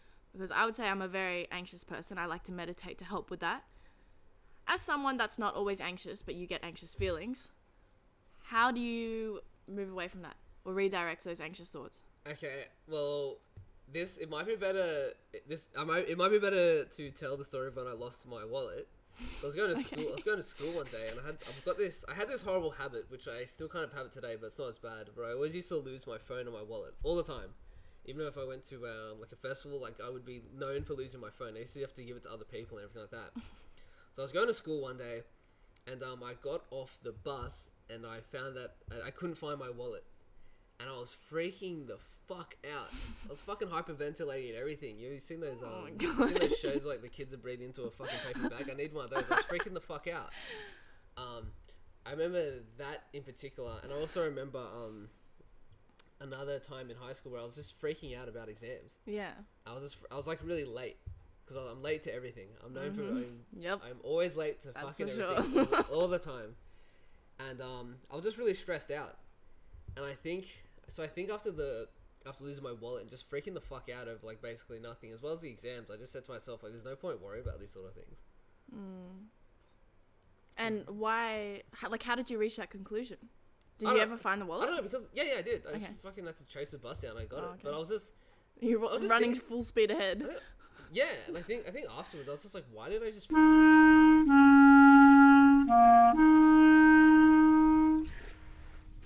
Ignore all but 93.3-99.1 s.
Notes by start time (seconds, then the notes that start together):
93.30 D#4
94.24 C#4
95.65 A#3
96.13 D#4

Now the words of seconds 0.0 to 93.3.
Because I would say I'm a very anxious person. I like to meditate to help with that. As someone that's not always anxious, but you get anxious feelings, how do you move away from that or redirect those anxious thoughts? Okay, well, this it might be better. This I might it might be better to tell the story of when I lost my wallet. I was going to school. I was going to school one day, and I had I've got this. I had this horrible habit, which I still kind of have it today, but it's not as bad. Where I always used to lose my phone and my wallet all the time. Even if I went to um, like a festival, like I would be known for losing my phone. I used to have to give it to other people and everything like that. so I was going to school one day, and um, I got off the bus, and I found that I couldn't find my wallet and I was freaking the fuck out. I was fucking hyperventilating and everything. You seen those? Um, Oh my you seen those shows where, like the kids are breathing into a fucking paper bag? I need one of those. I was freaking the fuck out. Um, I remember that in particular, and I also remember um another time in high school where I was just freaking out about exams. Yeah. I was just I was like really late because I'm late to everything. I'm known for I'm, Yep. I'm always late to That's fucking everything sure. all, all the time, and um, I was just really stressed out, and I think so. I think after the after losing my wallet and just freaking the fuck out of like basically nothing, as well as the exams, I just said to myself like, "There's no point worrying about these sort of things." And why? How, like, how did you reach that conclusion? Did you ever find the wallet? I don't know because yeah, yeah, I did. I just Okay. fucking had to chase the bus down. I got Oh, it, but. I was just You were just running seeing- full speed ahead. Yeah, and I think I think afterwards I was just like, why did I just